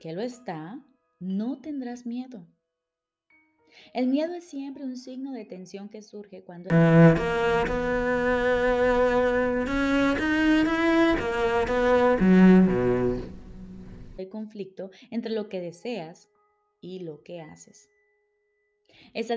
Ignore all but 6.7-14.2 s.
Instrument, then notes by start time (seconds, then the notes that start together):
cello
6.70 E3
7.16 A#3
7.67 B3
9.67 C#4
10.18 D#4
10.65 E4
11.19 A#3
11.67 B3
12.19 F#3
12.67 B2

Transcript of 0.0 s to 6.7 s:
que lo está, no tendrás miedo. El miedo es siempre un signo de tensión que surge cuando